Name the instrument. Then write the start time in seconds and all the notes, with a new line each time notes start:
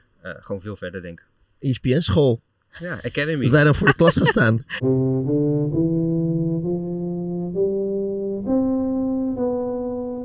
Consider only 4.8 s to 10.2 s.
tuba
4.81 C3
5.25 D3
5.72 E3
6.63 F3
7.54 G3
8.46 C4
9.36 B3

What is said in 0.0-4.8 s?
Eh, gewoon veel verder denken. ESPN school. Ja, Academy. Dat wij dan voor de klas gaan staan.